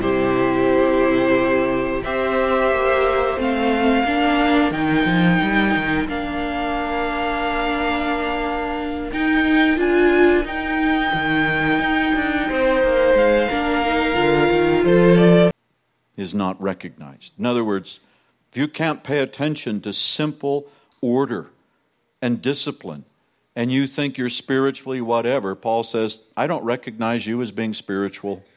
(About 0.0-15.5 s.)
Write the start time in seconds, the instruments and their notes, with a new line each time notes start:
0.00 cello C3, viola E4, violin G4 C5
2.03 cello C4, viola G4, violin C5 E5
2.71 cello A#3
3.37 cello A3, viola C4, violin F5
4.03 cello A#3, viola D4, violin A#4
4.70 cello D#3, viola D#4, violin G5
5.04 cello F3
5.42 cello G3
5.76 cello D#3
6.07 cello A#3, viola D4, violin F5
9.12 cello D#4, viola D#4, violin G5
9.76 cello D4, viola F4, violin G#5
10.44 cello D#4, viola D#4, violin G5
11.13 cello D#3
11.79 cello D#4
12.15 cello D4
12.48 cello C4, violin C5
12.83 cello A#3
13.14 cello G#3, violin F5
13.48 cello A#3, viola D4, violin A#4
13.85 viola D#4
14.14 cello D3, viola F4
14.51 cello D#3
14.84 cello F3, violin A4 C5
15.17 violin D5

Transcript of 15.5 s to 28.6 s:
is not recognized. In other words, if you can't pay attention to simple order and discipline, and you think you're spiritually whatever, Paul says, I don't recognize you as being spiritual